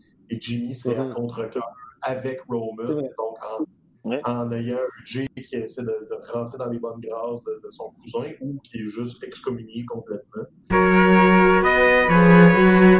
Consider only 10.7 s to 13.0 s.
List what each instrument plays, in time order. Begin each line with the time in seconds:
10.70 cello F#3, viola F#4, flute A#4, trumpet C#5
11.61 cello B3, flute B4, trumpet D#5
12.08 cello F3, viola G#4, trumpet C#5
12.54 cello F#3, viola F#4